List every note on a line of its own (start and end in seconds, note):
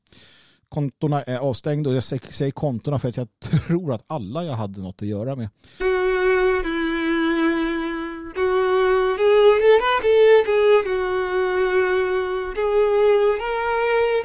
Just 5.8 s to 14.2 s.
5.80 6.63 F#4
6.63 8.32 E4
8.35 9.17 F#4
9.17 9.60 G#4
9.60 9.79 A4
9.79 10.00 B4
10.02 10.44 A4
10.45 10.85 G#4
10.85 12.54 F#4
12.55 13.39 G#4
13.39 14.24 A#4